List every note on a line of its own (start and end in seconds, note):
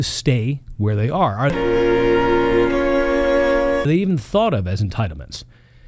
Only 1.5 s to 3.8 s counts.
1.50 2.69 A#2
1.50 3.85 C#4
1.50 3.85 F4
1.50 2.70 A#4
2.69 3.85 A#3
2.69 3.85 C#5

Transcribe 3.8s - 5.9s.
they even thought of as entitlements?